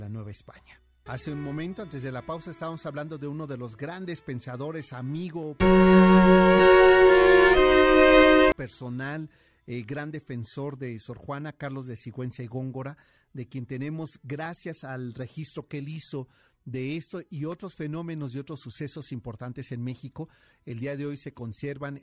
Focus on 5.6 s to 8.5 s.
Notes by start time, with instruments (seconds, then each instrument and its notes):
5.60 cello F#3, viola F#4, violin A#4 C#5
6.59 cello F#4
7.07 cello F4
7.52 cello D#4, violin C5 D#5